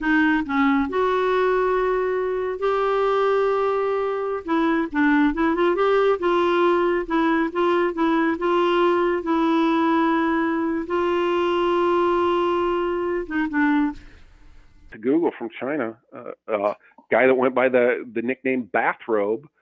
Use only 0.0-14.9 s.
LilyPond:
\new Staff \with { instrumentName = "clarinet" } { \time 4/4 \tempo 4 = 138 dis'4 cis'4 fis'2~ | fis'2 g'2~ | g'2~ g'16 e'4 d'8.~ | d'16 e'8 f'8 g'4 f'4.~ f'16~ |
f'16 e'4 f'4 e'4 f'8.~ | f'4~ f'16 e'2~ e'8.~ | e'4 f'2.~ | f'2~ f'8 dis'8 d'4 | }